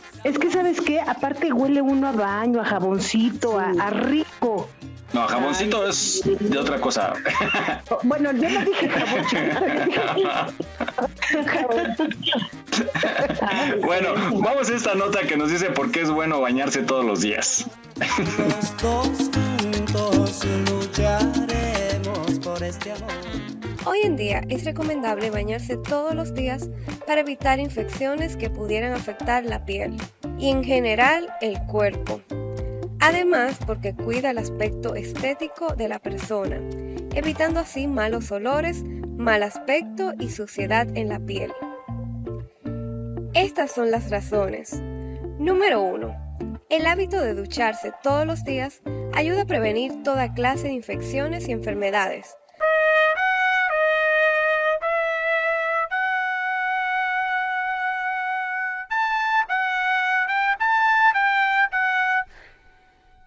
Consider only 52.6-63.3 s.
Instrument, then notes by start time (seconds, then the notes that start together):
trumpet
52.60 D#5
53.16 F#5
53.69 D#5
54.81 E5
55.90 F#5
58.90 A5
59.48 F#5
60.27 G5
60.59 A5
61.14 G5
61.71 F#5